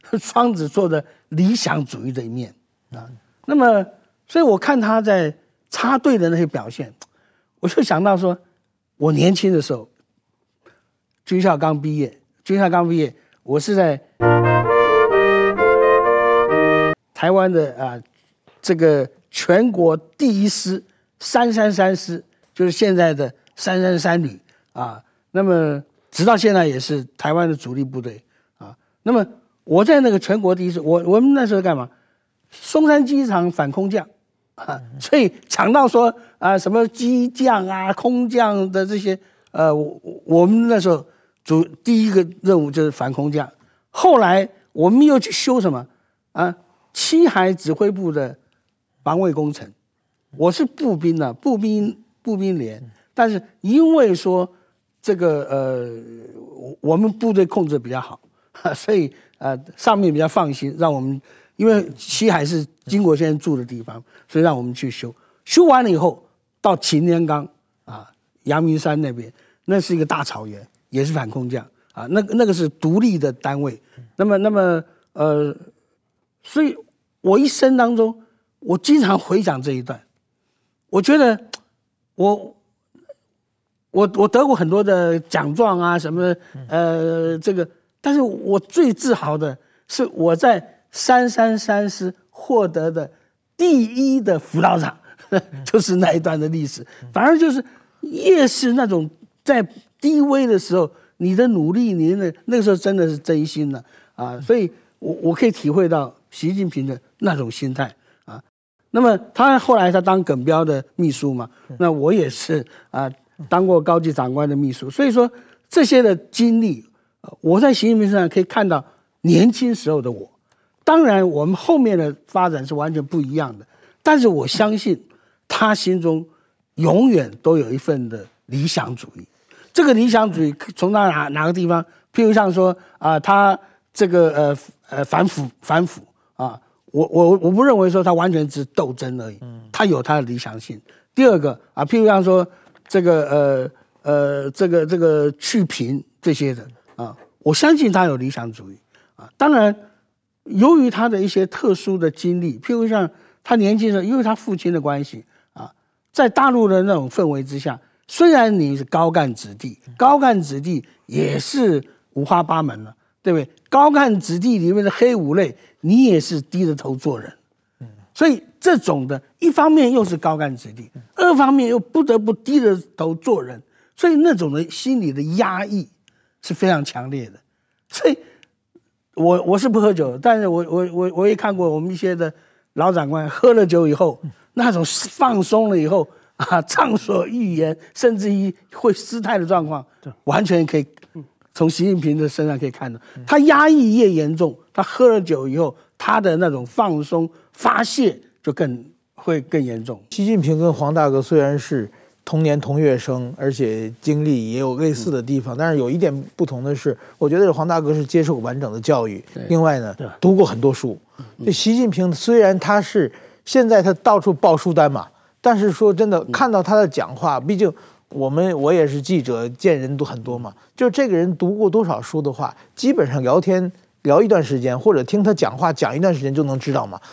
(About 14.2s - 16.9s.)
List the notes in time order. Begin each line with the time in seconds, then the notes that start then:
14.20 A#2 D4 F4 A#4
14.43 D#4 C5
14.63 A#3 F4 A#4 D5
14.86 A3
15.08 G3 G4 D#5
15.56 A3 F4 C5 F5
15.80 D#5
16.03 A#3 A#4 D5
16.47 D#3 G4 D#5